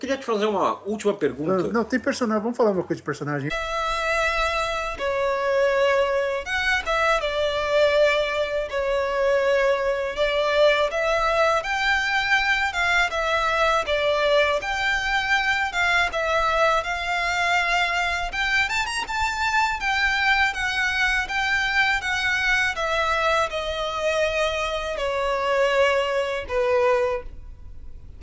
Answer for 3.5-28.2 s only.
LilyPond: \new Staff \with { instrumentName = "violin" } { \time 4/4 \tempo 4 = 81 e''2 cis''2 | fis''8 e''8 d''2 cis''4~ | cis''4 d''4 e''4 g''4~ | g''8 f''8 e''4 d''4 g''4~ |
g''8 f''8 e''4 f''2 | g''8 a''16 ais''16 a''4 g''4 fis''4 | g''4 fis''4 e''4 dis''4~ | dis''4 cis''2 b'4 | }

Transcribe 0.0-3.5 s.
queria te fazer uma última pergunta. Uh, não, tem personagem. Vamos falar uma coisa de personagem